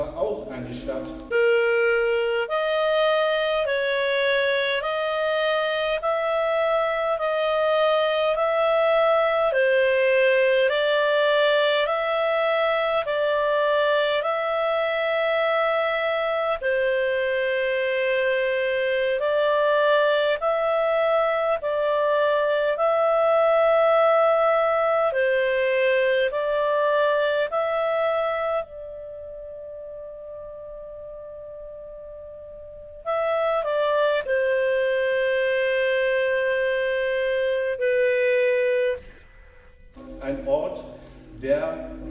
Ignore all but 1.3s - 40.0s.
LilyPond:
\new Staff \with { instrumentName = "clarinet" } { \time 4/4 \tempo 4 = 51 ais'4 dis''4 cis''4 dis''4 | e''4 dis''4 e''4 c''4 | d''4 e''4 d''4 e''4~ | e''4 c''2~ c''16 d''8.~ |
d''16 e''4 d''4 e''4.~ e''16~ | e''16 c''4 d''4 e''4 d''8.~ | d''2. e''8 d''8 | c''2. b'4 | }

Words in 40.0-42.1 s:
ein Ort, der